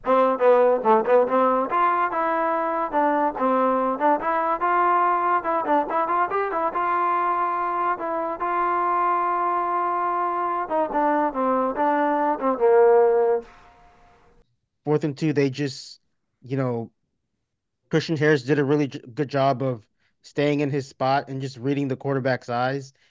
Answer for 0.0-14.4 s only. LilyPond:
\new Staff \with { instrumentName = "trombone" } { \time 4/4 \tempo 4 = 143 c'4 b4 a8 b8 c'4 | f'4 e'2 d'4 | c'4. d'8 e'4 f'4~ | f'4 e'8 d'8 e'8 f'8 g'8 e'8 |
f'2. e'4 | f'1~ | f'4. dis'8 d'4 c'4 | d'4. c'8 ais2 | }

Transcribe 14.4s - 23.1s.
Fourth and two, they just, you know, Christian Harris did a really good job of staying in his spot and just reading the quarterback's eyes